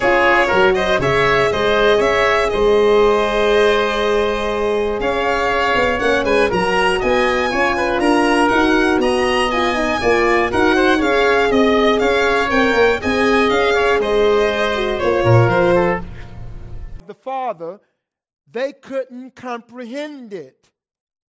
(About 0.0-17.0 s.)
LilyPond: <<
  \new Staff \with { instrumentName = "violin" } { \time 4/4 \tempo 4 = 120 cis''4. dis''8 e''4 dis''4 | e''4 dis''2.~ | dis''2 f''2 | fis''8 gis''8 ais''4 gis''2 |
ais''4 fis''4 ais''4 gis''4~ | gis''4 fis''4 f''4 dis''4 | f''4 g''4 gis''4 f''4 | dis''2 cis''4 c''4 | }
  \new Staff \with { instrumentName = "oboe" } { \time 4/4 gis'4 ais'8 c''8 cis''4 c''4 | cis''4 c''2.~ | c''2 cis''2~ | cis''8 b'8 ais'4 dis''4 cis''8 b'8 |
ais'2 dis''2 | d''4 ais'8 c''8 cis''4 dis''4 | cis''2 dis''4. cis''8 | c''2~ c''8 ais'4 a'8 | }
  \new Staff \with { instrumentName = "horn" } { \time 4/4 f'4 fis'4 gis'2~ | gis'1~ | gis'1 | cis'4 fis'2 f'4~ |
f'4 fis'2 f'8 dis'8 | f'4 fis'4 gis'2~ | gis'4 ais'4 gis'2~ | gis'4. fis'8 f'2 | }
  \new Staff \with { instrumentName = "tuba" } { \time 4/4 cis'4 fis4 cis4 gis4 | cis'4 gis2.~ | gis2 cis'4. b8 | ais8 gis8 fis4 b4 cis'4 |
d'4 dis'4 b2 | ais4 dis'4 cis'4 c'4 | cis'4 c'8 ais8 c'4 cis'4 | gis2 ais8 ais,8 f4 | }
>>